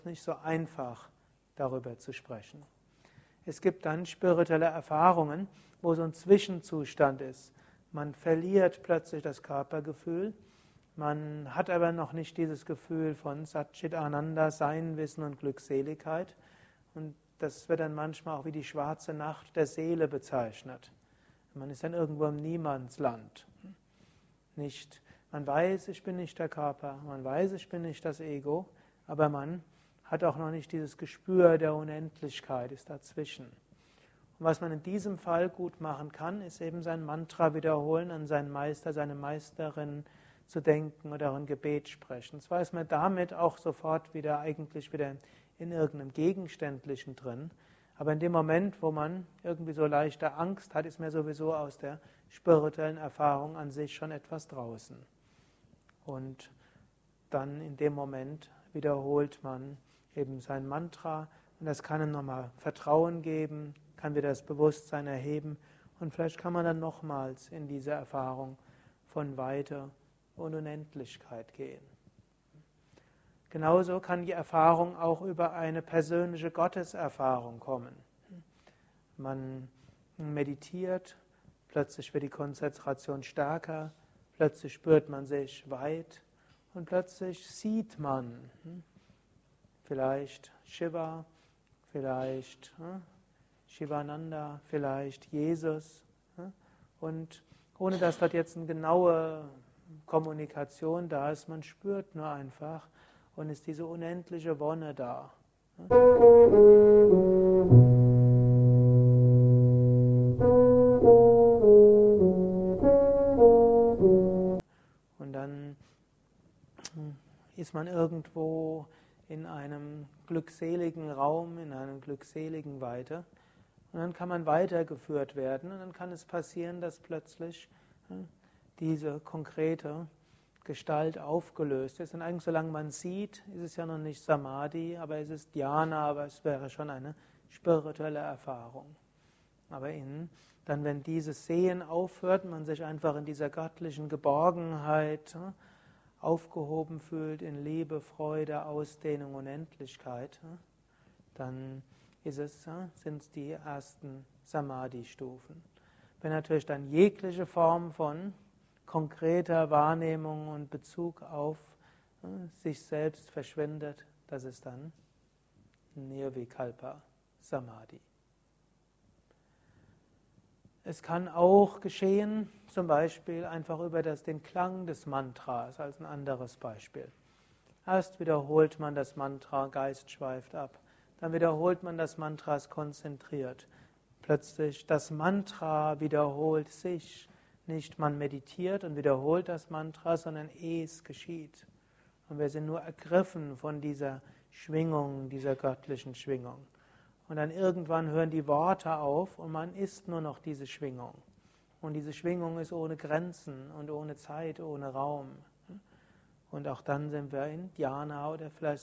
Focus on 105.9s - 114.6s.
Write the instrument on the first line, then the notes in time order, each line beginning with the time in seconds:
tuba
105.91 B3
106.19 A#3
106.51 G#3
107.09 F#3
107.70 B2
110.40 B3
111.03 A#3
111.60 G#3
112.18 F#3
112.82 C#4
113.37 A#3
114.00 F#3